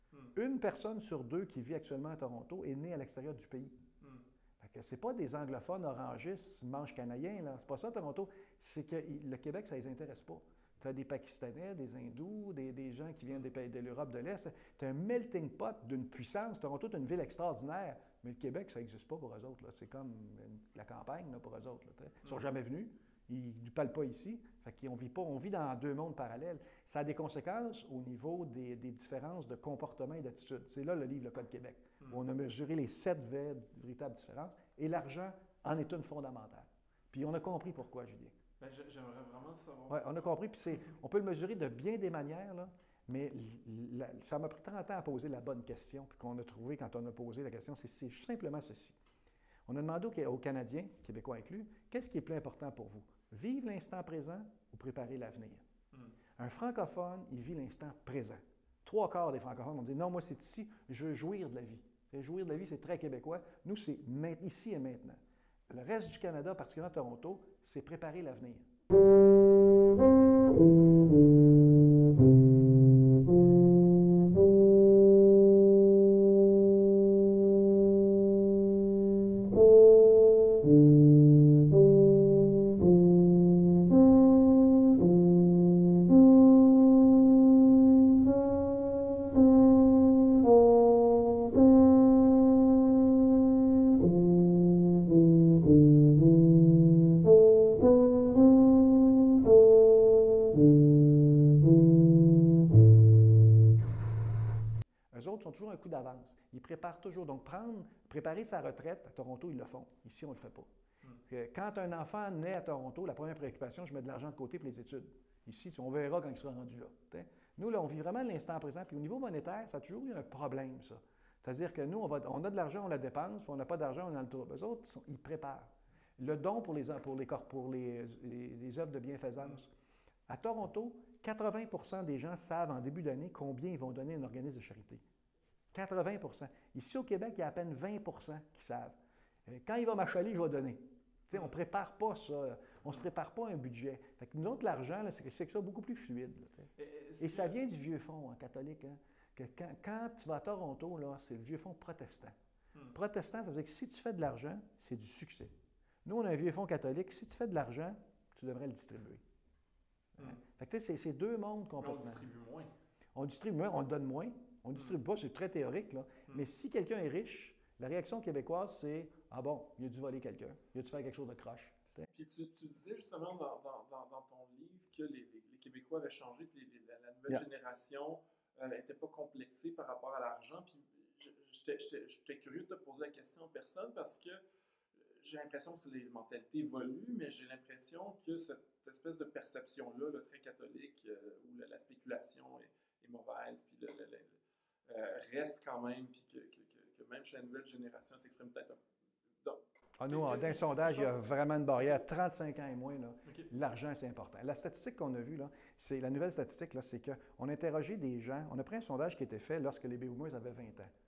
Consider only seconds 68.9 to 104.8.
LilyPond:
\new Staff \with { instrumentName = "tuba" } { \time 4/4 \tempo 4 = 55 g4 c'8 e8 d4 c4 | f4 g2.~ | g4.~ g16 a4 d4 g16~ | g8. f4 c'4 f4 c'16~ |
c'4.~ c'16 cis'4 c'4 ais16~ | ais8. c'2~ c'16 f4 | e8 d8 e4 a8 b8 c'4 | a4 d4 e4 a,4 | }